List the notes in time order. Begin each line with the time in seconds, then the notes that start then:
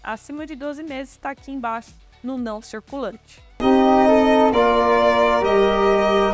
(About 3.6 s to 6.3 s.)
3.60 C4 D#4 G4 D#5
4.07 A4
4.51 A#3 F4 A#4 D5
5.40 G3 G4 D#5